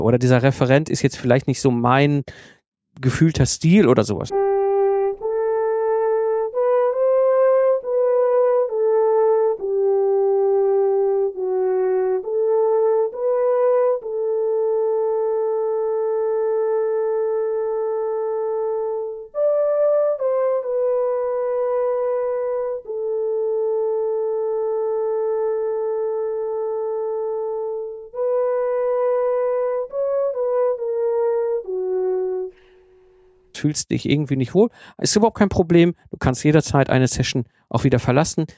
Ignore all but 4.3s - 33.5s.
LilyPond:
\new Staff \with { instrumentName = "horn" } { \time 4/4 \tempo 4 = 68 g'4 a'4. b'8 c''4 | b'4 a'4 g'2 | fis'4 a'4 b'4 a'4~ | a'1~ |
a'4 d''4 c''8 b'4.~ | b'4 a'2.~ | a'2. b'4~ | b'4 cis''8 b'8 ais'4 fis'4 | }